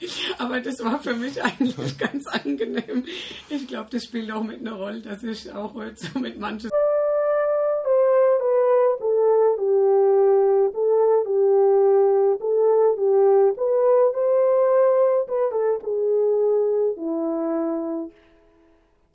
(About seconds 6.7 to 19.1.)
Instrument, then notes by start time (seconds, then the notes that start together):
horn
6.70 D5
7.85 C5
8.40 B4
9.00 A4
9.57 G4
10.74 A4
11.25 G4
12.40 A4
12.97 G4
13.57 B4
14.13 C5
15.27 B4
15.51 A4
15.83 G#4
16.96 E4